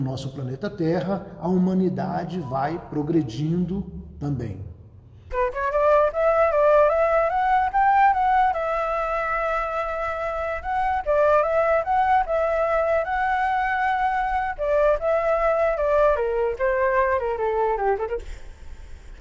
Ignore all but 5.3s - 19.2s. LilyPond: \new Staff \with { instrumentName = "flute" } { \time 4/4 \tempo 4 = 149 b'8 cis''8 d''4 e''4 d''4 | e''4 fis''4 g''4 fis''4 | e''1~ | e''4~ e''16 fis''4 d''4 e''8.~ |
e''16 fis''4 e''2 fis''8.~ | fis''2. d''4 | e''2 d''4 ais'4 | c''4. ais'8 a'4 g'8 a'16 ais'16 | }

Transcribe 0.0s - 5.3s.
nosso planeta Terra, a humanidade vai progredindo também.